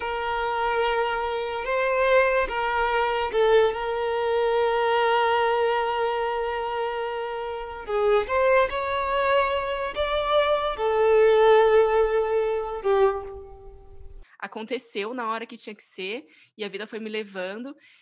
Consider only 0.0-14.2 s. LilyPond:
\new Staff \with { instrumentName = "violin" } { \time 4/4 \tempo 4 = 145 ais'1 | c''2 ais'2 | a'4 ais'2.~ | ais'1~ |
ais'2. gis'4 | c''4 cis''2. | d''2 a'2~ | a'2. g'4 | }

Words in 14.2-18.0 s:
Aconteceu na hora que tinha que ser, e a vida foi me levando,